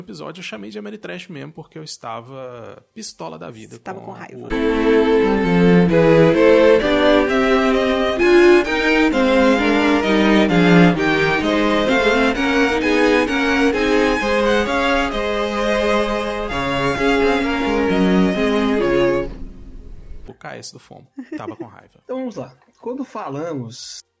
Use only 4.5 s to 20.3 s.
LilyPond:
<<
  \new Staff \with { instrumentName = "violin" } { \time 4/4 \tempo 4 = 130 a'2. b'4 | c''4 d''4 e''4 dis''4 | gis''4 g''4 f''2 | dis''4 f''4 g''4 dis''4 |
f''4 fis''4 gis''4 fis''4 | gis''4. fis''8 f''4 dis''4~ | dis''2 f''2~ | f''4 dis''2 cis''4 | }
  \new Staff \with { instrumentName = "violin" } { \time 4/4 e'2 a'4 gis'4 | a'4 g'2. | f'4 ais'4 c''4 ais'4~ | ais'4 gis'4 g'4 c''4~ |
c''4 ais'4 gis'4 ais'4 | gis'4 c''4 cis''4 c''4~ | c''2 cis''4 gis'4 | ais'2 gis'2 | }
  \new Staff \with { instrumentName = "viola" } { \time 4/4 c'2. e'4~ | e'4 d'4 c'2 | f'4 dis'4 c'4 d'4 | dis'4 d'4 dis'2 |
c'16 gis16 c'8 cis'8. dis'4~ dis'16 cis'4 | dis'4 gis'2.~ | gis'2. cis'4~ | cis'2 c'4 f'4 | }
  \new Staff \with { instrumentName = "cello" } { \time 4/4 a4. g8 f4 e4 | a4 b4 c'2 | d'4 dis'4 gis2 | g4 f4 dis4 gis4 |
a4 ais4 b4 ais4 | c'4 gis4 cis'4 gis4~ | gis2 cis4 cis'8 c'8 | ais8 gis8 fis4 gis4 cis4 | }
>>